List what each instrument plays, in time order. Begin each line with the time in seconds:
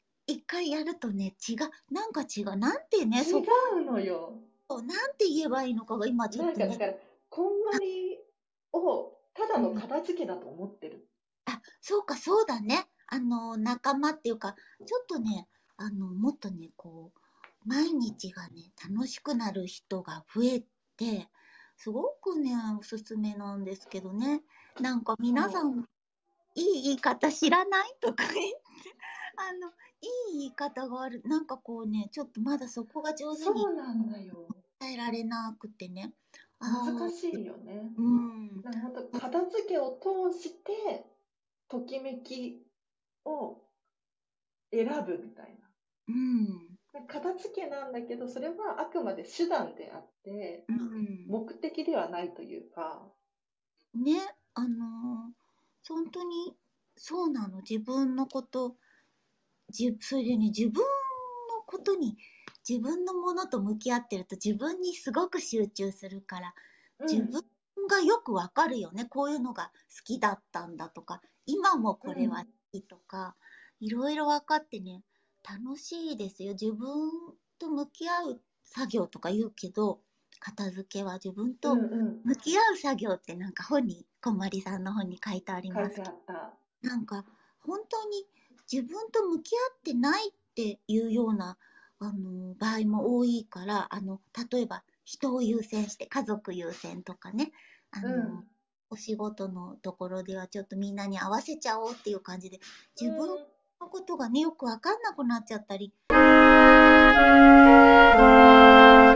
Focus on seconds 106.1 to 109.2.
106.10 bassoon C4, clarinet D#4, oboe G#4, flute D#5
107.13 clarinet C#4, bassoon C#4, flute F5
107.65 oboe A#4
108.12 bassoon A3, clarinet C4, oboe C5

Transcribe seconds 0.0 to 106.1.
一回やるとね、違う、なんか違う、なんてね、そ違うのよ。こ、なんて言えばいいのかが今ちょっとね、なんかだから、こんまりをただの片付けだと思ってる。あ、そうか、そうだね。あの、仲間っていうか、ちょっとね、あの、もっとね、こう、毎日がね、楽しくなる人が増えて、すごくね、おすすめなんですけどね。なんか皆さん、いい言い方知らない？とか言って、あの、いい言い方がある。なんかこうね、ちょっとまだそこが上手にそうなんだよ。伝えられなくてね。難しいよね。うん。なん片付けを通して、ときめきを選ぶみたいな。うん。片付けなんだけど、それはあくまで手段であって、うん。目的ではないというか、ね、あのー本当にそうなの。自分のこと、じそれでね、自分のことに、自分のものと向き合ってると自分にすごく集中するから、自分がよくわかるよね。こういうのが好きだったんだとか、今もこれは好きとか、いろいろ分かってね、楽しいですよ。自分と向き合う作業とか言うけど、片付けは自分と向き合う作業ってなんか本に、こんまりさんの本に書いてあります。なんか、本当に自分と向き合ってないっていうような、あの、場合も多いから、あの、例えば人を優先して家族優先とかね、あの、うん、お仕事のところではちょっとみんなに合わせちゃおうっていう感じで、自分のことがね、よくわかんなくなっちゃったり、